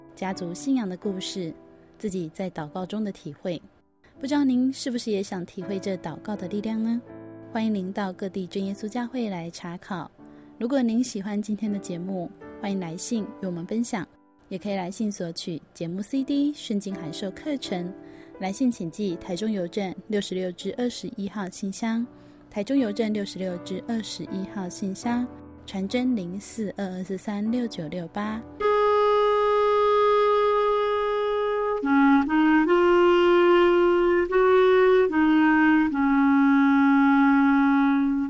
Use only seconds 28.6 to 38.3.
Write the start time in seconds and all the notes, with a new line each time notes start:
28.60 G#4
31.82 C#4
32.26 D#4
32.65 F4
34.28 F#4
35.08 D#4
35.90 C#4